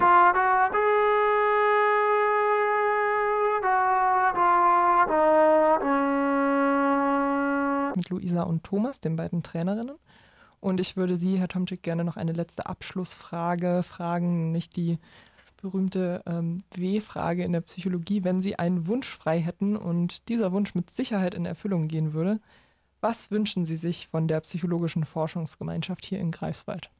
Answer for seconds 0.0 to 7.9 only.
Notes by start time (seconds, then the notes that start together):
0.00 F4
0.34 F#4
0.73 G#4
3.62 F#4
4.34 F4
5.07 D#4
5.80 C#4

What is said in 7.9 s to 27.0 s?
mit Luisa und Thomas, den beiden Trainerinnen. Und ich würde Sie, Herr Tomczyk, gerne noch eine letzte Abschlussfrage fragen, nicht die berühmte ähm, W-Frage in der Psychologie. Wenn Sie einen Wunsch frei hätten und dieser Wunsch mit Sicherheit in Erfüllung gehen würde, was wünschen Sie sich von der psychologischen Forschungsgemeinschaft hier in Greifswald?